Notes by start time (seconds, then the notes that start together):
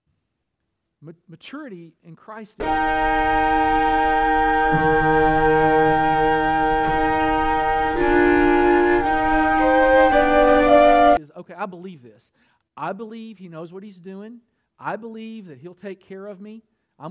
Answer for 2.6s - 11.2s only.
2.60 D#4 A#4 G5
4.72 D#3
6.89 D#4
7.95 D4 F4 G#5
9.01 D#4 G5
9.59 C5
10.10 B3 D4 D5
10.65 F5